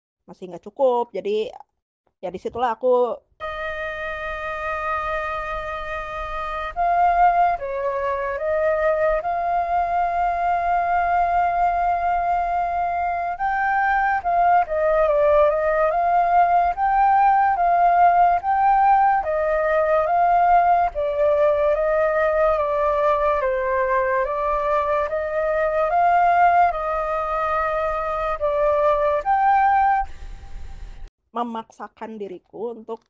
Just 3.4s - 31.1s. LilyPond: \new Staff \with { instrumentName = "flute" } { \time 4/4 \tempo 4 = 72 dis''1 | f''4 cis''4 dis''4 f''4~ | f''1 | g''4 f''8 dis''8 d''8 dis''8 f''4 |
g''4 f''4 g''4 dis''4 | f''4 d''4 dis''4 d''4 | c''4 d''4 dis''4 f''4 | dis''2 d''4 g''4 | }